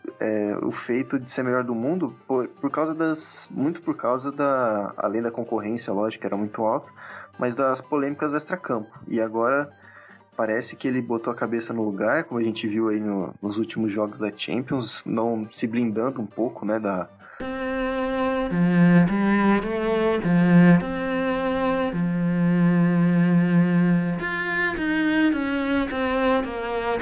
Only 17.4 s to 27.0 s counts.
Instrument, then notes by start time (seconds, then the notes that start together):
cello
17.40 C4
18.50 F3
19.09 G3
19.62 A3
20.24 F3
20.80 C4
21.92 F3
24.19 F4
24.76 D#4
25.32 C#4
25.90 C4
26.43 A#3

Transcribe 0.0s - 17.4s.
é, o feito de ser melhor do mundo por, por causa das. Muito por causa da. Além da concorrência, lógico, era muito alta, mas das polêmicas extra-campo. E agora parece que ele botou a cabeça no lugar, como a gente viu aí no, nos últimos jogos da Champions, não se blindando um pouco, né, da,